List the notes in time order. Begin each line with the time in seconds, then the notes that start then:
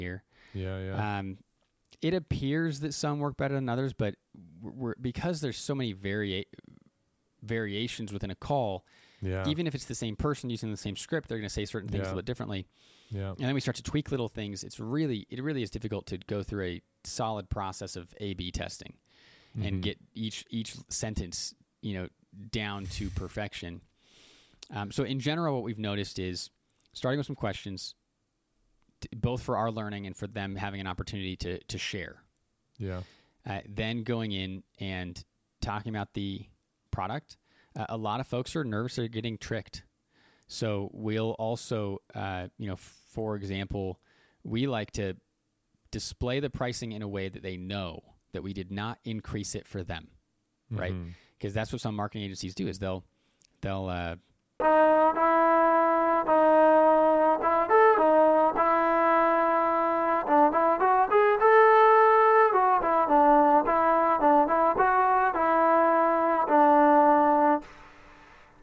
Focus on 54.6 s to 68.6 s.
54.60 D#4
55.15 E4
56.26 D#4
57.42 E4
57.69 A4
57.97 D#4
58.56 E4
60.26 D4
60.51 E4
60.80 F#4
61.10 G#4
61.40 A4
62.52 F#4
62.82 E4
63.08 D4
63.66 E4
64.20 D4
64.47 E4
64.77 F#4
65.34 E4
66.48 D4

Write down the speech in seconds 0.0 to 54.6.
here. Yeah, yeah. Um, it appears that some work better than others, but we're, because there's so many varia- variations within a call, yeah. even if it's the same person using the same script, they're going to say certain things a Yeah. little differently yeah. and then we start to tweak little things it's really it really is difficult to go through a solid process of a b testing and get each each sentence you know down to perfection um, so in general what we've noticed is starting with some questions t- both for our learning and for them having an opportunity to to share Yeah. uh, then going in and talking about the product. Uh, a lot of folks are nervous they're getting tricked. So we'll also, uh, you know, for example, we like to display the pricing in a way that they know that we did not increase it for them, right? Because that's what some marketing agencies do is they'll they'll uh,